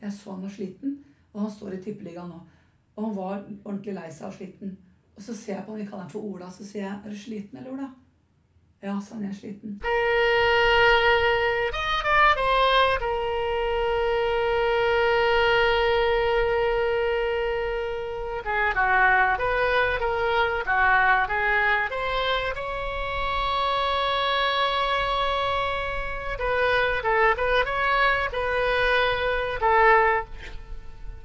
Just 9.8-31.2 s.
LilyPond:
\new Staff \with { instrumentName = "oboe" } { \time 4/4 \tempo 4 = 94 ais'2. dis''8 d''8 | c''4 ais'2.~ | ais'1~ | ais'4. gis'8 fis'4 b'4 |
ais'4 fis'4 gis'4 c''4 | cis''1~ | cis''2 b'4 a'8 b'8 | cis''4 b'2 a'4 | }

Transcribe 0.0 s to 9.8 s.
Jeg så han var sliten, og han står i tippeligaen nå. Og han var ordentlig lei seg og sliten. Og så ser jeg på han, vi kaller han for Ola, så sier jeg 'Er du sliten, eller, Ola?' 'Ja', sa han, 'jeg er sliten'.